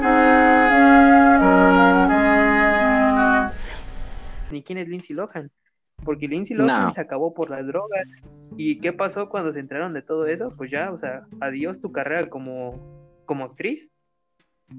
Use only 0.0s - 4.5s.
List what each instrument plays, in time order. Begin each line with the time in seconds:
0.00 bassoon C4, clarinet D#4, oboe G#4, flute F#5
0.69 clarinet C#4, bassoon C#4, flute F5
1.36 bassoon F#3, oboe A#4, flute D#5
1.76 flute F5
1.92 flute F#5
2.07 bassoon G#3, oboe G#4, flute D#5
2.77 clarinet C4
3.16 oboe F#4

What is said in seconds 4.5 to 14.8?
ni quién es Lindsay Lohan. Porque Lindsay Lohan se acabó por las drogas. ¿Y qué pasó cuando se enteraron de todo eso? Pues ya, o sea, adiós tu carrera como, como actriz